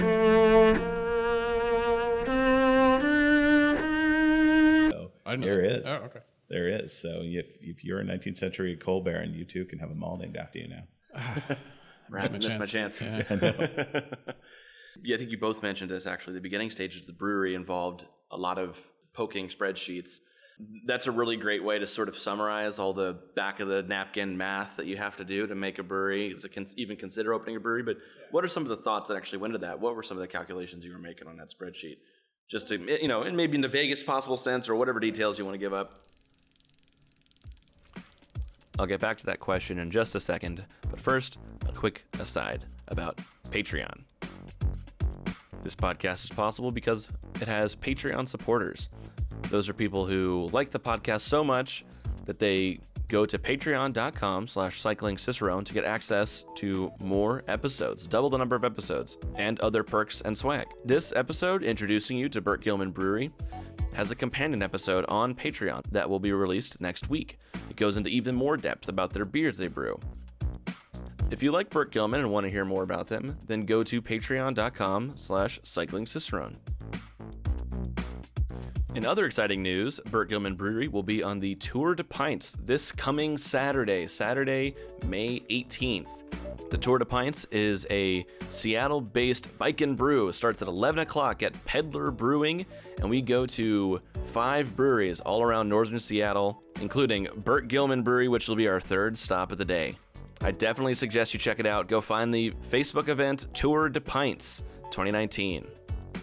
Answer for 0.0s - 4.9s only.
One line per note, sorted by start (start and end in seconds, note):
0.00 0.75 A3
0.76 2.26 A#3
2.26 3.00 C4
3.00 3.75 D4
3.79 4.91 D#4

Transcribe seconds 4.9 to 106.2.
So I didn't know there that. is. Oh, okay. There is. So if if you're a 19th century coal baron, you too can have a mall named after you now. Rats missed my chance. Yeah. Yeah, I think you both mentioned this actually. The beginning stages of the brewery involved a lot of poking spreadsheets. That's a really great way to sort of summarize all the back of the napkin math that you have to do to make a brewery, to con- even consider opening a brewery. But what are some of the thoughts that actually went into that? What were some of the calculations you were making on that spreadsheet? Just to, you know, and maybe in the vaguest possible sense or whatever details you want to give up. I'll get back to that question in just a second, but first, a quick aside about Patreon. This podcast is possible because it has Patreon supporters. Those are people who like the podcast so much that they go to patreon.com slash cycling cicerone to get access to more episodes, double the number of episodes, and other perks and swag. This episode, introducing you to Burke Gilman Brewery, has a companion episode on Patreon that will be released next week. It goes into even more depth about their beers they brew. If you like Burke Gilman and want to hear more about them, then go to patreon.com slash cyclingcicerone. In other exciting news, Burke Gilman Brewery will be on the Tour de Pints this coming Saturday, Saturday, May 18th. The Tour de Pints is a Seattle based bike and brew. It starts at 11 o'clock at Peddler Brewing, and we go to five breweries all around northern Seattle, including Burke Gilman Brewery, which will be our third stop of the day. I definitely suggest you check it out. Go find the Facebook event Tour de Pints 2019.